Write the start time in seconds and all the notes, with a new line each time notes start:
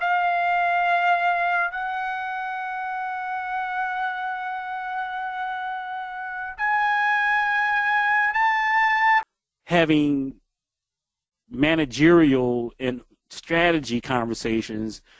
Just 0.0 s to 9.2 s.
0.00 F5
1.70 F#5
6.57 G#5
8.33 A5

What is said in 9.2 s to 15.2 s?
having managerial and strategy conversations